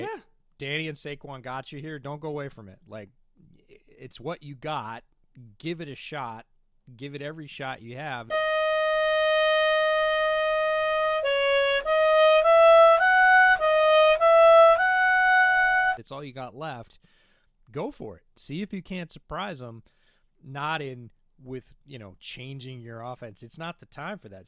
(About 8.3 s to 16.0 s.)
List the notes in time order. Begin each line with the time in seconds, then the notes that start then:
8.30 D#5
11.23 C#5
11.85 D#5
12.43 E5
12.99 F#5
13.59 D#5
14.19 E5
14.77 F#5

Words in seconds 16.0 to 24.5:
It's all you got left. Go for it. See if you can't surprise them. Not in with you know changing your offense. It's not the time for that.